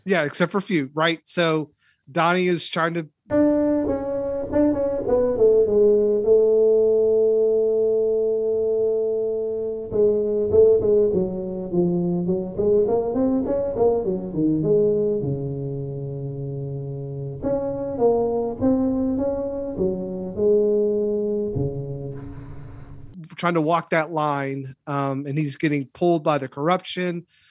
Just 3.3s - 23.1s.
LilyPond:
\new Staff \with { instrumentName = "tuba" } { \time 4/4 \tempo 4 = 102 d'4 cis'4 d'8 cis'8 b8 a8 | gis4 a2.~ | a2.~ a16 gis8.~ | gis16 a8 gis8 fis4 f4 fis8 gis16~ |
gis16 ais8 c'8 cis'8 ais8 fis8 dis8 gis8.~ | gis16 cis2.~ cis8. | cis'4 ais4 c'4 cis'4 | fis4 gis2 cis4 | }